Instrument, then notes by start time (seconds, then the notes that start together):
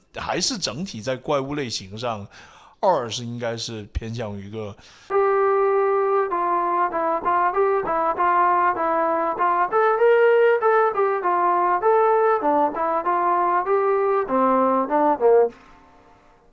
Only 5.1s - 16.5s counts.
trombone
5.10 G4
6.30 F4
6.91 E4
7.24 F4
7.53 G4
7.85 E4
8.16 F4
8.75 E4
9.38 F4
9.71 A4
9.98 A#4
10.61 A4
10.94 G4
11.23 F4
11.81 A4
12.41 D4
12.75 E4
13.04 F4
13.65 G4
14.28 C4
14.88 D4
15.18 A#3